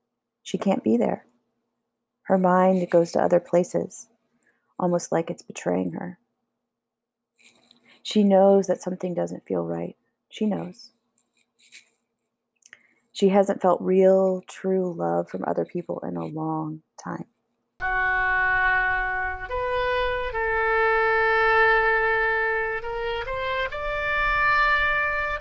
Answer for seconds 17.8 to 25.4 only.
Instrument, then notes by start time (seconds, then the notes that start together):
oboe
17.80 F#4
19.49 B4
20.32 A4
22.82 A#4
23.26 C5
23.70 D5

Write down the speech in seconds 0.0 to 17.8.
she can't be there. Her mind goes to other places, almost like it's betraying her. She knows that something doesn't feel right. She knows. She hasn't felt real, true love from other people in a long time.